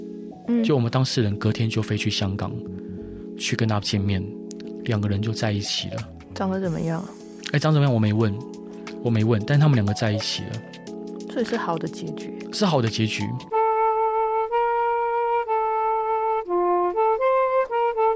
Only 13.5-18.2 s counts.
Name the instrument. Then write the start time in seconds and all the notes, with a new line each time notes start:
saxophone
13.51 A4
14.49 A#4
15.45 A4
16.44 F4
16.93 A4
17.18 C5
17.69 A#4
17.94 A4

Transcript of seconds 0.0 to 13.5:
嗯，就我们当事人隔天就飞去香港，去跟他见面，两个人就在一起了。长得怎么样？哎，长怎么样？我没问，我没问，但他们两个在一起了。这是好的结局，是好的结局。